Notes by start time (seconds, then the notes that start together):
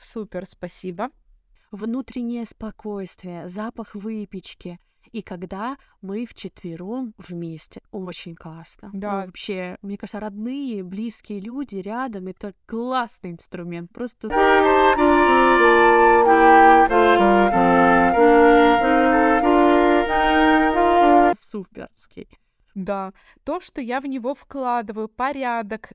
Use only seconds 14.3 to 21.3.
14.30 D#4 G4 A#4 G5
14.63 C5 A5
14.94 D4 F4 D5 A#5
15.26 C4
15.58 A#3 A5
16.25 E4 G4 G5
16.88 A3 F4 C5 F5
17.18 G3 A#4
17.51 F3 C4 A4
18.12 A#3 D4 A#4
18.79 C4 D#4
19.11 A4
19.41 D4 F4 A#4
20.06 D#4 G5
20.72 F4 F5
21.00 D4